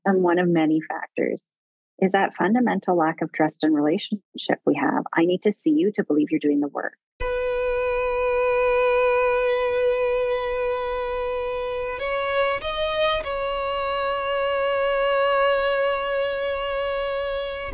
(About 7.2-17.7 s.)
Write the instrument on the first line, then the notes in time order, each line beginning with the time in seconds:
violin
7.20 B4
11.99 C#5
12.61 D#5
13.24 C#5